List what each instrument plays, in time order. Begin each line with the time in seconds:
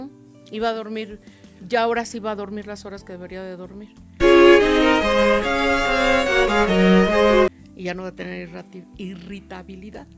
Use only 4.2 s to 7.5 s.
4.20 cello C#4, viola F4, violin G#4 C#5
4.59 cello C4, viola D#4, violin D#5
4.81 violin A#4
5.00 cello G#3, viola G#4, violin C5
5.41 cello C#4, violin C#5 F5
5.85 cello C4
6.25 cello A#3, viola F#4, violin F#5
6.47 cello G#3, viola G#4, violin F5
6.66 cello F#3, viola A#4, violin D#5
7.06 cello G#3, viola G#4, violin C5
7.29 viola F#4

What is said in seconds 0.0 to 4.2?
Y va a dormir, ya ahora sí va a dormir las horas que debería de dormir